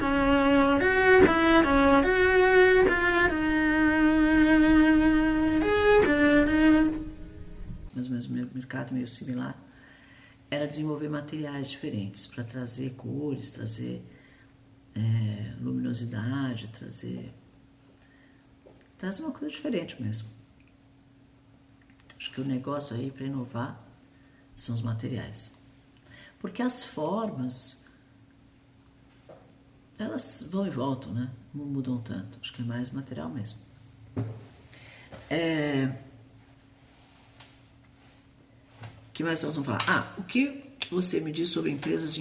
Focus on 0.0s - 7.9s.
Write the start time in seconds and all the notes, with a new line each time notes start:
0.00 C#4
0.80 F#4
1.26 E4
1.64 C#4
2.03 F#4
2.88 F4
3.29 D#4
5.61 G#4
6.05 D4
6.47 D#4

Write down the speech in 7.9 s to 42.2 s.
mais ou menos mercado meio similar, era desenvolver materiais diferentes para trazer cores, trazer é, luminosidade, trazer. trazer uma coisa diferente mesmo. Acho que o negócio aí para inovar são os materiais. Porque as formas, elas vão e voltam, né? Não mudam tanto. Acho que é mais material mesmo. É... Que mais nós vamos falar? Ah, o que você me diz sobre empresas de